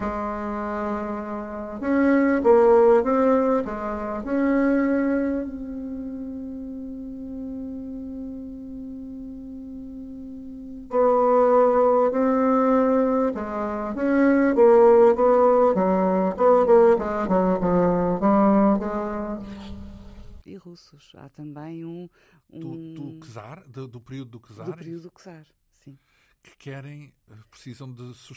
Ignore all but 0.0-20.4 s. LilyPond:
\new Staff \with { instrumentName = "bassoon" } { \time 4/4 \tempo 4 = 99 gis2. cis'4 | ais4 c'4 gis4 cis'4~ | cis'4 c'2.~ | c'1~ |
c'2 b2 | c'2 gis4 cis'4 | ais4 b4 fis4 b8 ais8 | gis8 fis8 f4 g4 gis4 | }